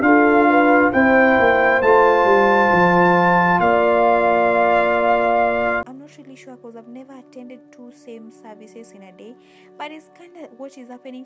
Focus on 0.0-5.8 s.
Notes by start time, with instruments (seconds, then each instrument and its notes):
0.00 tuba D4, trombone F4, horn A4, trumpet F5
0.49 horn B4
0.92 tuba C4, trombone E4, horn C5, trumpet G5
1.39 tuba A#3
1.82 tuba A3, trombone F4, trumpet A5
2.24 tuba G3
2.72 tuba F3
3.59 tuba A#3, horn D5, trumpet F5